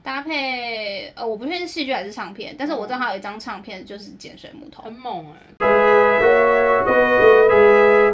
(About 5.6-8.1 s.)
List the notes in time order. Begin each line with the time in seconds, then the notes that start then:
5.60 G#3 G#4 B4 E5
6.20 A#3 F#4 C#5
6.85 B3 B4 D#5
7.19 A3
7.48 G#3 G#4 E5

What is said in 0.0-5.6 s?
搭配呃，我不确定是戏剧还是唱片，但是我知道他有一张唱片就是剪水母头，很猛哎、欸。